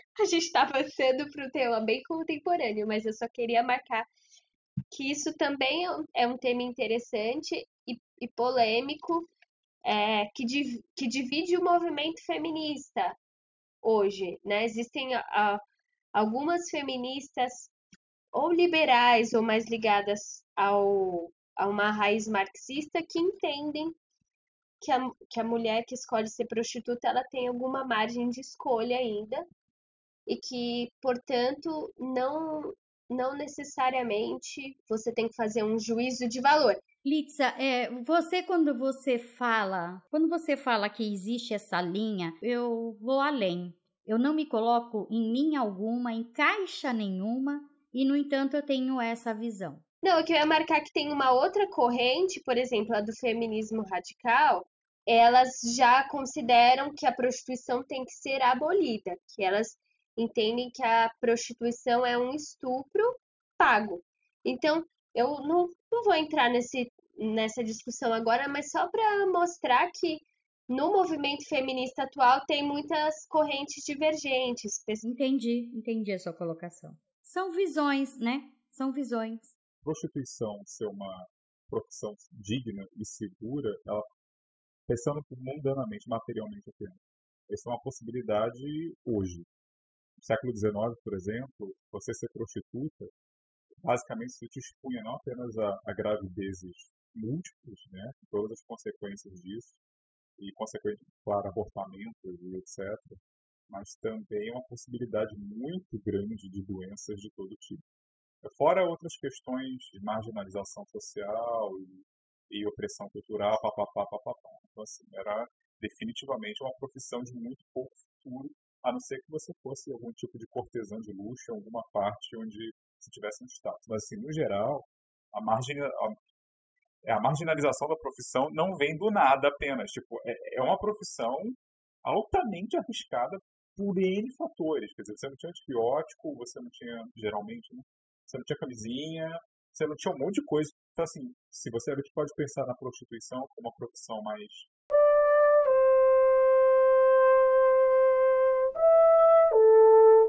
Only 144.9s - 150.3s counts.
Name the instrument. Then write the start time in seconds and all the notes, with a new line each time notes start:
horn
144.90 D5
145.66 C5
148.75 E5
149.51 A4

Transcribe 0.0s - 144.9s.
a gente tá avançando para um tema bem contemporâneo, mas eu só queria marcar que isso também é um tema interessante e, e polêmico, é, que, div, que divide o movimento feminista hoje. Né? Existem a, algumas feministas ou liberais ou mais ligadas ao, a uma raiz marxista que entendem que a, que a mulher que escolhe ser prostituta ela tem alguma margem de escolha ainda e que, portanto, não não necessariamente você tem que fazer um juízo de valor. Litsa, é, você quando você fala, quando você fala que existe essa linha, eu vou além. Eu não me coloco em linha alguma, em caixa nenhuma, e no entanto eu tenho essa visão. Não, eu queria marcar que tem uma outra corrente, por exemplo, a do feminismo radical, elas já consideram que a prostituição tem que ser abolida, que elas entendem que a prostituição é um estupro pago. Então, eu não, não vou entrar nesse, nessa discussão agora, mas só para mostrar que no movimento feminista atual tem muitas correntes divergentes. Entendi, entendi a sua colocação. São visões, né? São visões. Prostituição ser uma profissão digna e segura, ela, pensando mundanamente, materialmente apenas, essa é uma possibilidade hoje. No século XIX, por exemplo, você ser prostituta basicamente se te expunha não apenas a, a gravidezes múltiplas, né, todas as consequências disso, e consequentemente, claro, abortamentos e etc., mas também uma possibilidade muito grande de doenças de todo tipo. Fora outras questões de marginalização social e, e opressão cultural, papapá, papapá. Então, assim, era definitivamente uma profissão de muito pouco futuro, a não ser que você fosse algum tipo de cortesã de luxo em alguma parte onde se tivesse um status. Mas, assim, no geral, a, margin, a, é, a marginalização da profissão não vem do nada apenas. Tipo, é, é uma profissão altamente arriscada por N fatores. Quer dizer, você não tinha antibiótico, você não tinha, geralmente, né? Você não tinha camisinha, você não tinha um monte de coisa. Então, assim, se você pode pensar na prostituição como uma profissão mais